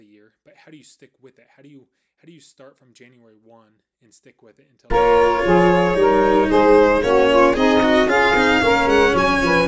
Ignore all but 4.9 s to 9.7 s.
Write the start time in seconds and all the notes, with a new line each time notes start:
4.90 A#3 F4 A#4 C#5
5.45 F3 G#4
5.94 G3 D#4
6.00 A#4
6.48 G#3 G#4 C5
7.02 A#3 C#4 F#4 C#5
7.30 F4
7.52 C4 D#4 G#4 D#5
7.82 F#4
8.06 C#4 F4 G#4 F5
8.34 C4 D#4
8.61 A#3 C#4 A#4
8.86 G#3 F#5
9.11 F#3 C#5
9.17 G#5
9.42 F3 B4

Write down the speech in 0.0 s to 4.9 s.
the year. But how do you stick with it? How do you how do you start from January 1 and stick with it until